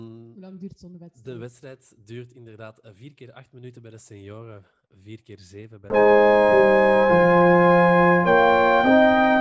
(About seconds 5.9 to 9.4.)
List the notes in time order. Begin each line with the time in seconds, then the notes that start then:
5.90 G#3 D#4 C5 G#5
6.50 G3
7.08 F3 F4
8.24 A#3 C#5 G5
8.83 C4 D#4 D#5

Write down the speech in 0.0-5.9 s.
Hoe lang duurt zo'n wedstrijd? de wedstrijd duurt inderdaad 4 keer 8 minuten bij de senioren, 4 keer 7 bij